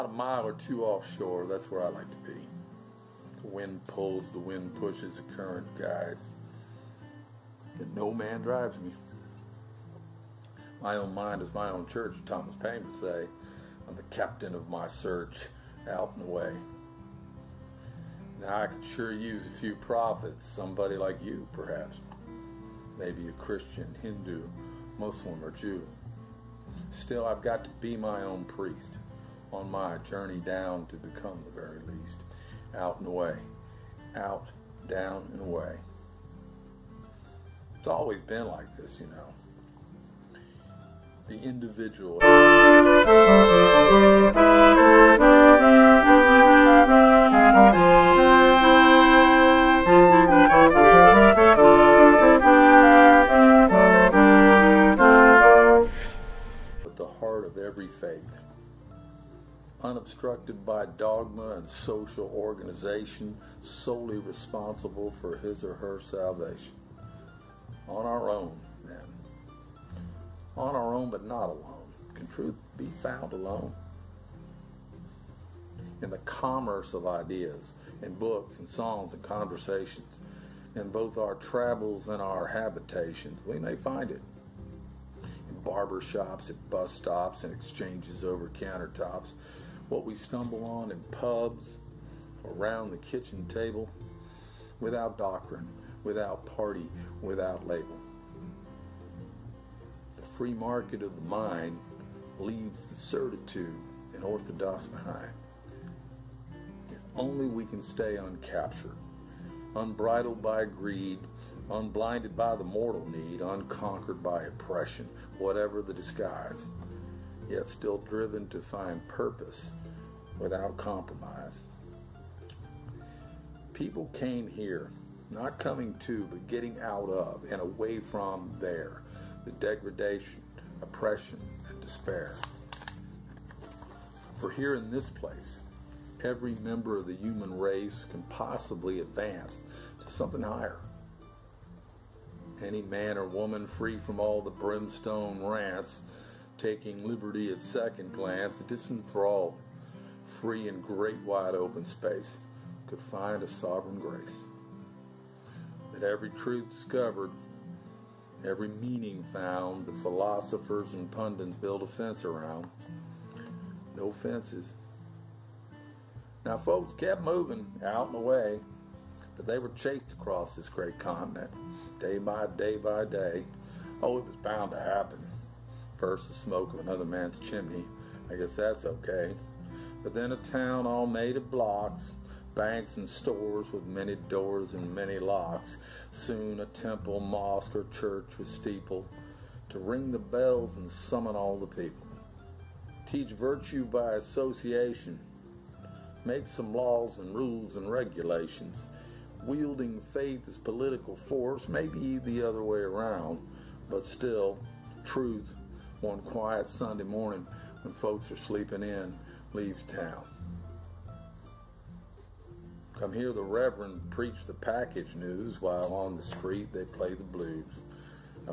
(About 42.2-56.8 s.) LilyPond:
<<
  \new Staff \with { instrumentName = "flute" } { \time 4/4 \tempo 4 = 141 d''2 e''4 d''4~ | d''4 e''4 c''4 d''4 | e''4 g''4. f''8 e''4 | f''4 gis''4 g''2~ |
g''2 a''4 g''4 | f''4 e''4 d''2 | g''4 f''4 e''4 d''8 c''8 | ais'2 c''4 d''4 | }
  \new Staff \with { instrumentName = "oboe" } { \time 4/4 a'4. b'8 c''2~ | c''4 b'4 a'4 g'4~ | g'1 | gis'8 ais'8 c''2.~ |
c''2. b'8 cis''8 | d''4. cis''8 a'2 | g'2. a'4 | g'2 f'2 | }
  \new Staff \with { instrumentName = "clarinet" } { \time 4/4 f'2 a'2 | g'4 e'2 d'4 | c'4 d'8 c'8 d'4 c'4~ | c'4 f'2 e'4~ |
e'2 f'8 e'8 d'8 e'8 | f'16 g'8 a'16 ais'8 a'8 f'4. e'8 | d'2 c'4 a4 | d'4 dis'4 c'4 ais4 | }
  \new Staff \with { instrumentName = "bassoon" } { \time 4/4 d4 d'4 a8 g8 f8 d8 | g4 gis4 a4 b4 | c'4 b2 c'4 | gis8 g8 f4 c'2~ |
c'2 f4. e8 | d8 f8 g8 a8 d4 d'8 c'8 | b2 c'4 fis4 | g2 a4 ais4 | }
>>